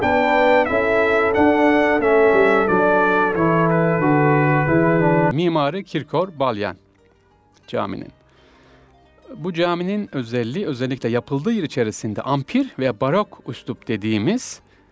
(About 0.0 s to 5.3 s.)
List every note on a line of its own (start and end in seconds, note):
0.00 0.68 B3
0.00 0.67 D4
0.00 0.67 B4
0.00 0.65 G5
0.65 1.36 C#4
0.65 1.33 E4
0.65 4.66 A4
0.65 1.32 E5
1.33 2.00 D4
1.33 1.99 D4
1.33 2.00 F#5
1.99 2.32 A3
1.99 2.67 C#4
1.99 2.67 E5
2.32 2.66 G3
2.67 3.34 F#3
2.67 3.33 D4
2.67 3.34 D5
3.34 3.98 E3
3.34 4.01 E4
3.34 3.68 C#5
3.70 5.31 B4
3.98 4.65 D3
3.98 4.67 F#4
4.66 5.31 E3
4.66 5.00 E4
4.66 5.31 G#4
5.00 5.31 D4